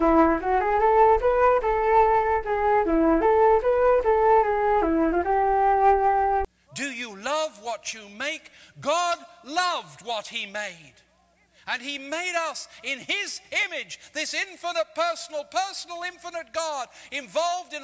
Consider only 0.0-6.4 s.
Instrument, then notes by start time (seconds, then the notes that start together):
flute
0.00 E4
0.40 F#4
0.60 G#4
0.79 A4
1.21 B4
1.62 A4
2.44 G#4
2.85 E4
3.21 A4
3.62 B4
4.04 A4
4.43 G#4
4.82 E4
5.12 F4
5.24 G4